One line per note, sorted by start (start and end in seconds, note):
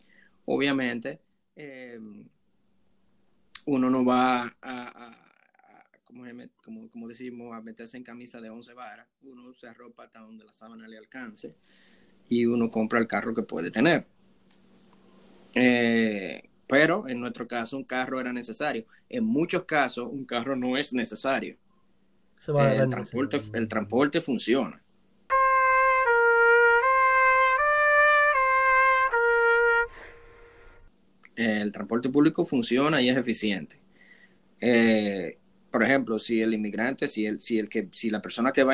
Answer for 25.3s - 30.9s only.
25.30 26.05 C5
26.05 26.81 A#4
26.81 27.57 C5
27.58 28.33 D5
28.33 29.09 C5
29.12 29.88 A#4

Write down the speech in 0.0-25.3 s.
obviamente eh, uno no va a, como, decimos, a meterse en camisa de 11 varas, uno se arropa hasta donde la sábana le alcance y uno compra el carro que puede tener. Eh, pero en nuestro caso un carro era necesario. En muchos casos un carro no es necesario el, transporte, el transporte funciona.